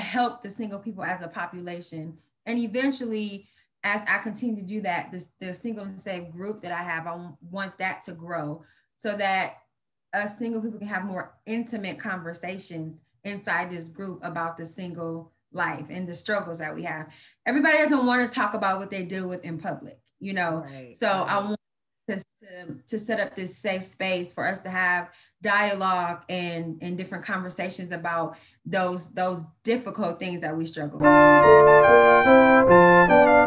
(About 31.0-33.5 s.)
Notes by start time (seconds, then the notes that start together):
31.00 D4 F4 D5 A5
31.42 A3 A#5
31.66 A5
31.82 A#3 G5
32.24 C4 E4 C5
32.67 F3 F4 A5
33.07 B3 D4 D5 G5
33.26 F5